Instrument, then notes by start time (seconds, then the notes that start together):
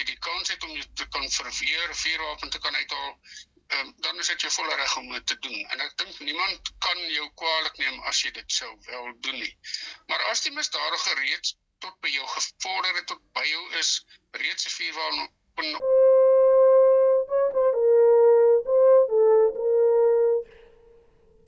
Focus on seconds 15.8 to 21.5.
horn
15.80 C5
17.28 C#5
17.53 C5
17.73 A#4
18.65 C5
19.08 A4
19.55 A#4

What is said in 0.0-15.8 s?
die kans het om jy te kan verweer, vuurwapen te kan uithaal, um, dan is dit jou volle reg om dit te doen. En ek dink niemand kan jou kwaadlik neem as jy dit sou wel doen nie. Maar as die misdadiger reeds tot by jou gevorder het tot by jou is, reeds 'n vuurwapen